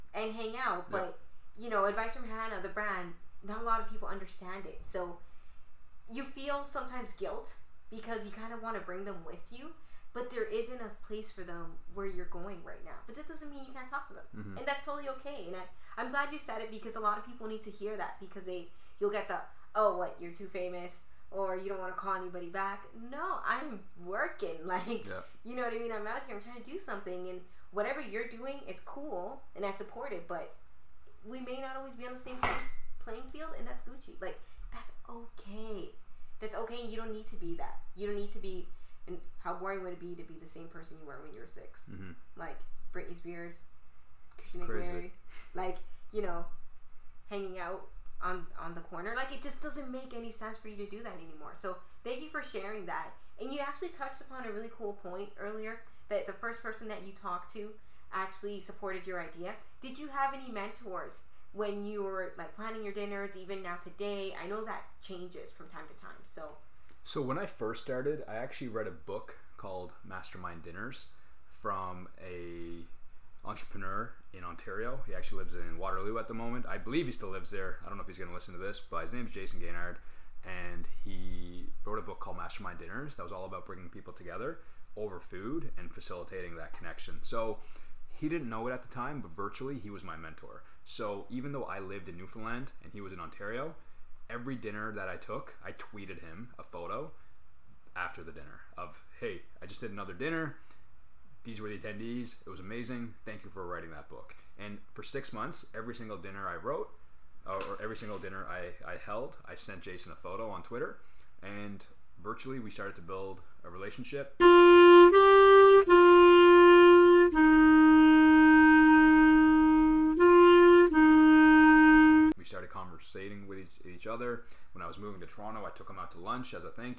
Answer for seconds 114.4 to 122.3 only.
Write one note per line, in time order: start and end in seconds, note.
114.40 115.11 F4
115.11 115.83 G4
115.86 117.31 F4
117.31 120.16 D#4
120.16 120.89 F4
120.90 122.32 D#4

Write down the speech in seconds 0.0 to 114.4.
and hang out. But you know, advice from Hannah, the brand, not a lot of people understand it. So you feel sometimes guilt because you kind of want to bring them with you, but there isn't a place for them where you're going right now. But that doesn't mean you can't talk to them, mm-hmm. and that's totally okay. And I, I'm glad you said it because a lot of people need to hear that because they you'll get the oh what you're too famous or you don't want to call anybody back. No, I'm working. Like Yeah. you know what I mean. I'm out here. I'm trying to do something, and whatever you're doing, it's cool, and I support it. But we may not always be on the same playing field, and that's Gucci. Like that's okay. That's okay. You don't need to be that. You don't need to be. And how boring would it be to be the same person you were when you were 6 Mhm. Like Britney Spears, Christina. Aguilera, like you know, hanging out on on the corner. Like it just doesn't make any sense for you to do that anymore. So thank you for sharing that. And you actually touched upon a really cool point earlier that the first person that you talked to actually supported your idea. Did you have any mentors when you were like planning your dinners even now today? I know that changes from time to time. So So when I first started, I actually read a book called Mastermind Dinners from a entrepreneur in Ontario. He actually lives in Waterloo at the moment. I believe he still lives there. I don't know if he's going to listen to this, but his name's Jayson Gaignard, and he wrote a book called Mastermind Dinners that was all about bringing people together over food and facilitating that connection. So he didn't know it at the time, but virtually he was my mentor. So even though I lived in Newfoundland and he was in Ontario, every dinner that I took, I tweeted him a photo after the dinner of, hey, I just did another dinner. These were the attendees. It was amazing. Thank you for writing that book. And for six months, every single dinner I wrote, or every single dinner I, I held, I sent Jayson a photo on Twitter. And virtually we started to build a relationship.